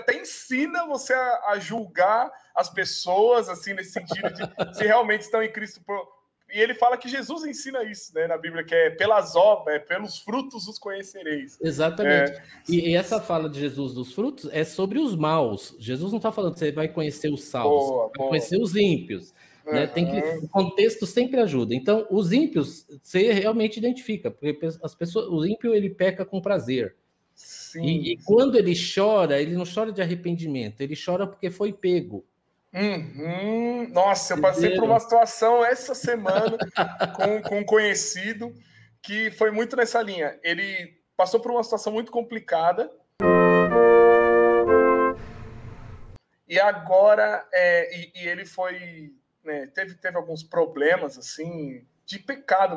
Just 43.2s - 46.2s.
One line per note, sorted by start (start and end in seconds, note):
43.20 43.69 F3
43.20 43.69 C4
43.20 43.69 A4
43.20 43.69 D#5
43.69 44.66 A#3
43.69 45.16 F4
43.69 44.67 D5
44.66 45.15 A3
44.66 45.15 C4
44.66 45.16 C5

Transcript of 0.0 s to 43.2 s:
até ensina você a, a julgar as pessoas, assim, nesse sentido de se realmente estão em Cristo por, e ele fala que Jesus ensina isso, né, na Bíblia, que é pelas obras, é pelos frutos os conhecereis. Exatamente. É... E, e, essa fala de Jesus dos frutos é sobre os maus. Jesus não está falando que você vai conhecer os salvos, boa, vai boa. conhecer os ímpios. Uhum. Né? Tem que, o contexto sempre ajuda. Então, os ímpios você realmente identifica, porque as pessoas, o ímpio ele peca com prazer. Sim, e, e quando ele chora, ele não chora de arrependimento, ele chora porque foi pego. Uhum. Nossa, eu passei por uma situação essa semana com, com um conhecido que foi muito nessa linha. Ele passou por uma situação muito complicada